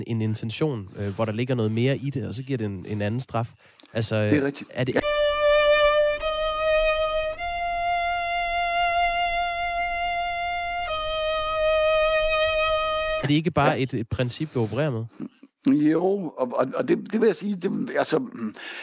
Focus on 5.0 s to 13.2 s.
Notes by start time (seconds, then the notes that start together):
5.02 D5
6.20 D#5
7.36 F5
10.87 D#5